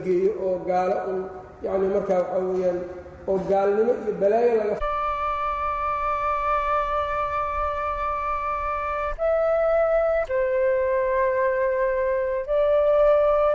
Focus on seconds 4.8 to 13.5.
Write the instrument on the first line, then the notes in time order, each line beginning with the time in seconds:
flute
4.80 D5
9.17 E5
10.28 C5
12.46 D5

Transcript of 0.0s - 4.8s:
geeyo oo gaalo un yacni markaa waxaa weeyaan oo gaalnimo iyo balaayo laga